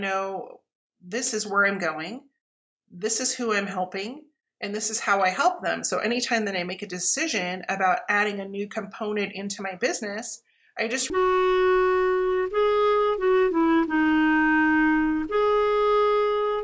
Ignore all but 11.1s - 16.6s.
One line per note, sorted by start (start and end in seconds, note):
11.10 12.48 F#4
12.50 13.18 G#4
13.18 13.50 F#4
13.50 13.85 E4
13.87 15.25 D#4
15.28 16.64 G#4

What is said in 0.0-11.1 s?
know this is where I'm going, this is who I'm helping, and this is how I help them. So anytime that I make a decision about adding a new component into my business, I just